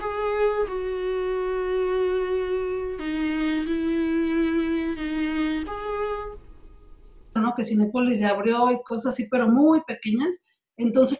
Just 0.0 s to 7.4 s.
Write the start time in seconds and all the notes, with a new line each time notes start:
0.00 G#4
0.67 F#4
2.98 D#4
3.66 E4
4.96 D#4
5.67 G#4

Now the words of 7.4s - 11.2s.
¿no? Que Cinepolis ya abrió y cosas así, pero muy pequeñas. Entonces